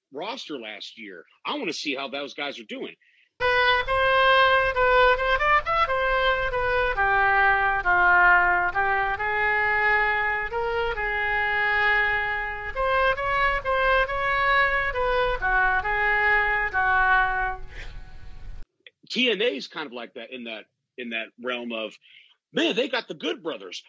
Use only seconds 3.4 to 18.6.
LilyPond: \new Staff \with { instrumentName = "oboe" } { \time 4/4 \tempo 4 = 135 b'4 c''2 b'4 | c''8 d''8 e''8 c''4. b'4 | g'2 f'2 | g'4 gis'2. |
ais'4 gis'2.~ | gis'4 c''4 cis''4 c''4 | cis''2 b'4 fis'4 | gis'2 fis'2 | }